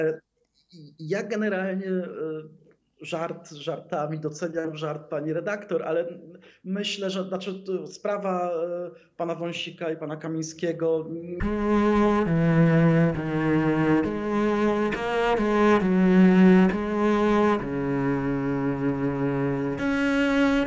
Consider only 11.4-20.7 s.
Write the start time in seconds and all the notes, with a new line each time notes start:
11.41 G#3
12.26 E3
13.15 D#3
14.04 G#3
14.94 A#3
15.37 G#3
15.80 F#3
16.71 G#3
17.60 C#3
19.78 C#4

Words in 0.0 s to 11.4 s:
E, ja generalnie żart żartami, doceniam żart pani redaktor, ale myślę, że znaczy, sprawa e, pana Wąsika i pana Kamińskiego